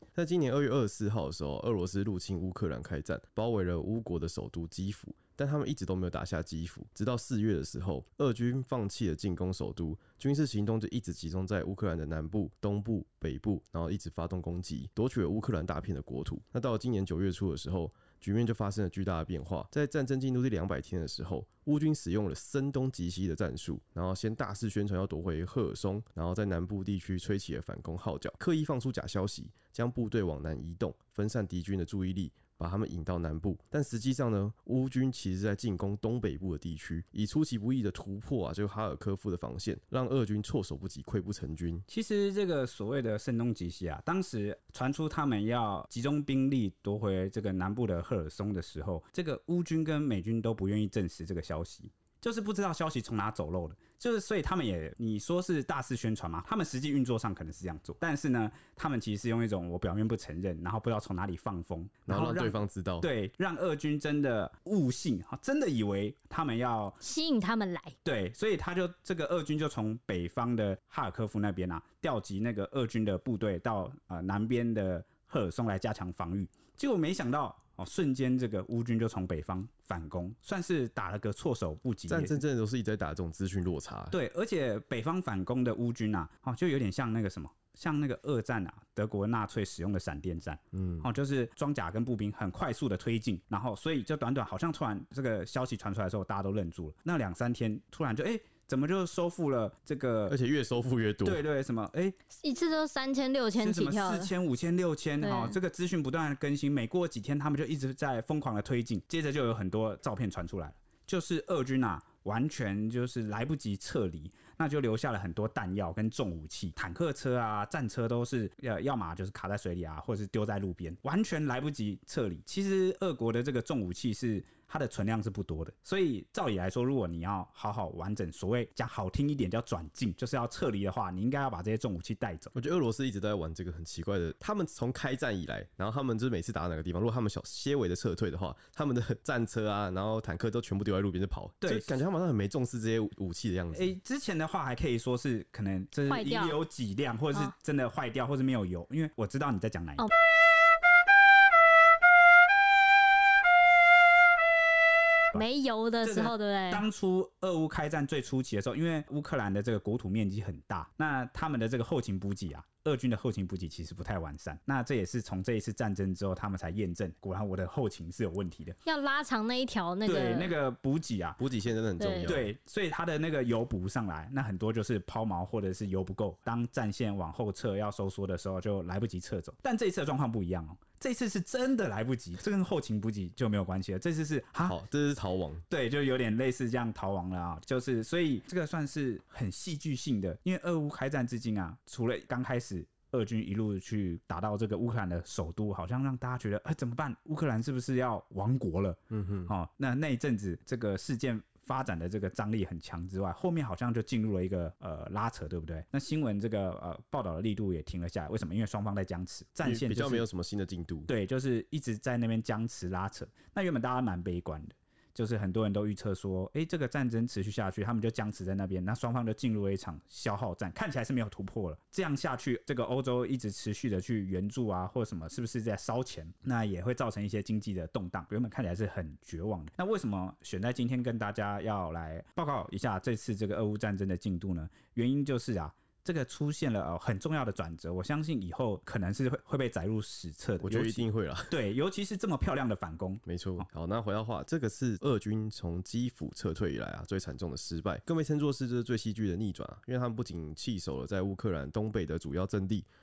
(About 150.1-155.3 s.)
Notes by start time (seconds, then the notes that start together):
150.10 E5
150.82 F5
151.07 G5
151.50 E5
152.01 F5
152.48 G5
153.43 F5
154.37 E5